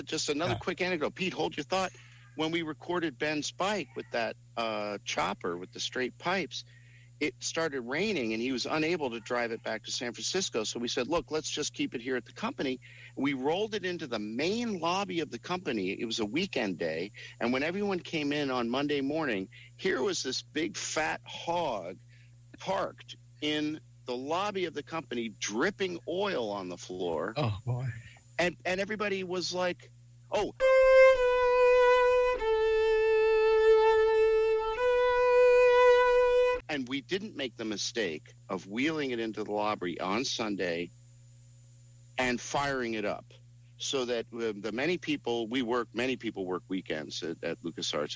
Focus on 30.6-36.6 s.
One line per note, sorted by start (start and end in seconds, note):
30.60 31.16 C5
31.16 32.36 B4
32.39 34.76 A4
34.76 36.56 B4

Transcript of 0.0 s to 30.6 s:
just another Yeah. quick anecdote. Pete, hold your thought. When we recorded Ben's bike with that uh, chopper with the straight pipes, it started raining and he was unable to drive it back to San Francisco. So we said, look, let's just keep it here at the company. We rolled it into the main lobby of the company. It was a weekend day. And when everyone came in on Monday morning, here was this big fat hog parked in the lobby of the company, dripping oil on the floor oh boy, and and everybody was like oh